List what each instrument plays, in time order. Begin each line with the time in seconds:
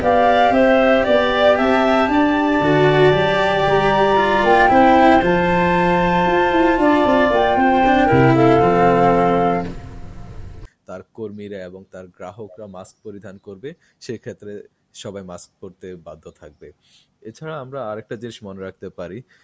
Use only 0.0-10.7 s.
0.00 tuba B3, cello G4, clarinet D5, flute F5
0.50 tuba C4, clarinet C5, flute E5
1.04 tuba B3, clarinet D5, flute D5
1.57 tuba C4, clarinet E5, flute A5
2.08 tuba D4, clarinet D5
2.60 tuba D3, cello F#4
3.12 tuba F#3, cello G4
3.66 tuba G3, flute A#5
4.16 cello F4
4.43 tuba A#3, flute G5
4.68 tuba C4, cello E4, clarinet C5
5.22 tuba F3, cello F4, flute A5
6.26 tuba F4
6.51 tuba E4
6.78 tuba D4, clarinet D5
7.05 tuba C4
7.30 tuba A#3, flute G5
7.55 tuba C4, clarinet C5
7.85 cello D4
8.06 tuba C3, cello E4, clarinet A#4
8.34 clarinet A4, flute F5
8.60 tuba F3, cello C4